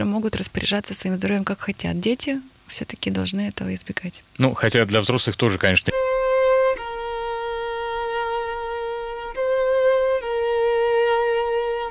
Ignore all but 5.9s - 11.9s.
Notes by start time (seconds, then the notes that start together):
5.90 C5
6.77 A#4
9.35 C5
10.21 A#4